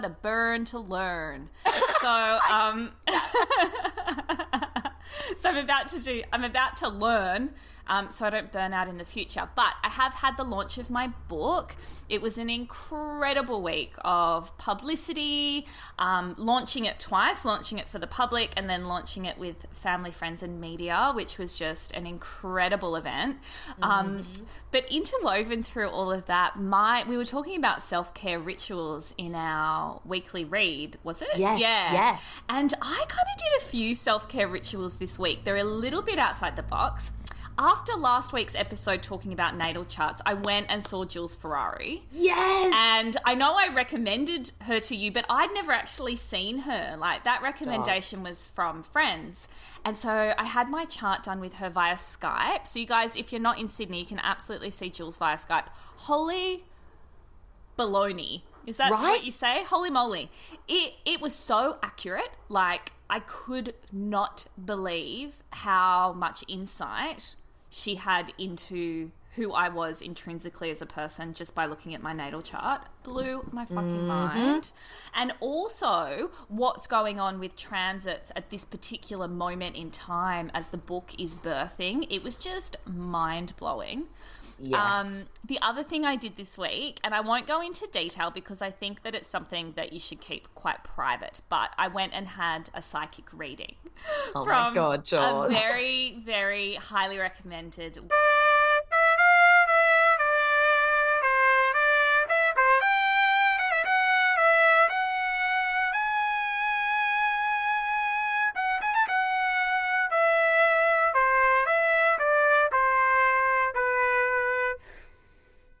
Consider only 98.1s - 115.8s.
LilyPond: \new Staff \with { instrumentName = "trumpet" } { \time 4/4 \tempo 4 = 115 d''4. e''8 f''4 e''4 | d''2 c''4 d''4 | e''8 c''8 g''4. fis''16 e''16 fis''4 | e''4 fis''2 gis''4~ |
gis''1 | fis''8 gis''16 a''16 fis''2 e''4~ | e''4 c''4 e''4 d''4 | c''2 b'2 | }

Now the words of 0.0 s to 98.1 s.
to burn to learn. so um, so I'm about to do. I'm about to learn, um, so I don't burn out in the future. But I have had the launch of my book. It was an incredible week of publicity, um, launching it twice, launching it for the public, and then launching it with family, friends, and media, which was just an incredible event. Um, but interwoven through all of that, my we were talking about self care rituals in our weekly read. Was it? Yes, Yeah. yes. And I kind of did a few self care rituals this week. They're a little bit outside the box. After last week's episode talking about natal charts, I went and saw Jules Ferrari. Yes. And I know I recommended her to you, but I'd never actually seen her. Like that recommendation was from friends. And so I had my chart done with her via Skype. So you guys, if you're not in Sydney, you can absolutely see Jules via Skype. Holy baloney. Is that Right? what you say? Holy moly. It it was so accurate. Like I could not believe how much insight she had into who I was intrinsically as a person just by looking at my natal chart. Blew my fucking mm-hmm. mind. And also what's going on with transits at this particular moment in time as the book is birthing. It was just mind blowing. Yes. Um, the other thing I did this week, and I won't go into detail because I think that it's something that you should keep quite private, but I went and had a psychic reading. oh my from God, A very, very highly recommended